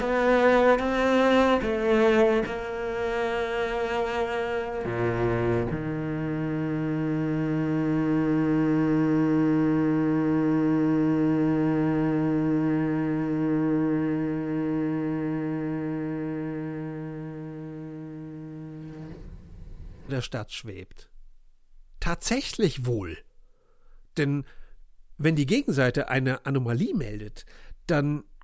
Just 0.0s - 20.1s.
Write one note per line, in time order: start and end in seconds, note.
0.00 0.79 B3
0.79 1.60 C4
1.61 2.43 A3
2.45 4.85 A#3
4.85 5.66 A#2
5.71 19.09 D#3